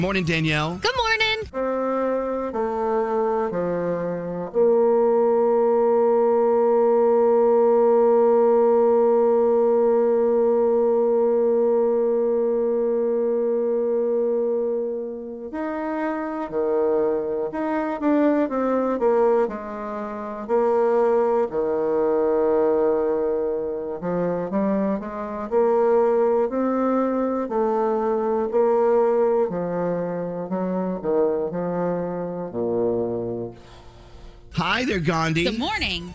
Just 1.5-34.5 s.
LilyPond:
\new Staff \with { instrumentName = "bassoon" } { \time 4/4 \tempo 4 = 60 c'4 a4 f4 ais4~ | ais1~ | ais1~ | ais2 dis'4 dis4 |
dis'8 d'8 c'8 ais8 gis4 ais4 | dis2~ dis8 f8 g8 gis8 | ais4 c'4 a4 ais4 | f4 fis8 dis8 f4 ais,4 | }